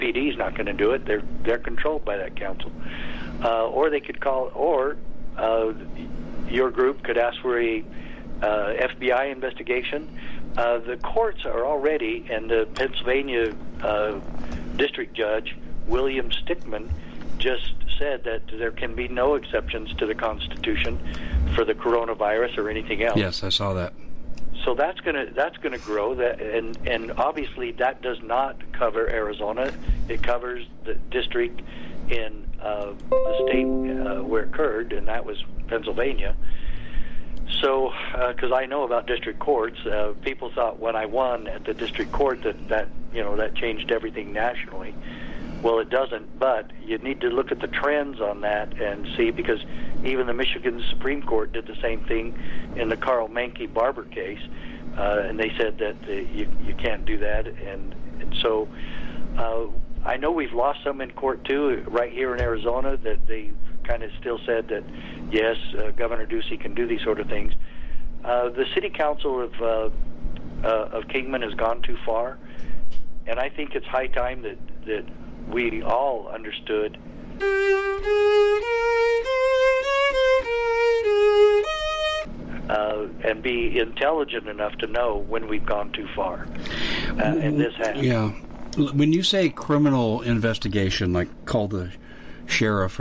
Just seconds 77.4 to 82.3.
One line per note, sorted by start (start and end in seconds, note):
77.40 77.99 G4
78.03 78.61 G#4
78.61 79.22 A#4
79.24 79.82 C5
79.82 80.11 C#5
80.11 80.42 C5
80.44 81.03 A#4
81.03 81.63 G#4
81.63 82.24 D#5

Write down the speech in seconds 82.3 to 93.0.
uh, and be intelligent enough to know when we've gone too far. Uh, and this has. Yeah. When you say criminal investigation, like call the sheriff